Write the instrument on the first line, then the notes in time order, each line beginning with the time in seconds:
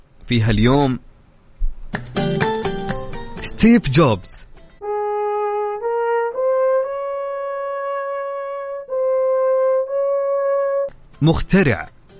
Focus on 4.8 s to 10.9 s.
horn
4.80 G#4
5.81 A#4
6.33 C5
6.83 C#5
8.88 C5
9.87 C#5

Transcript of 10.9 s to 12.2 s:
مخترع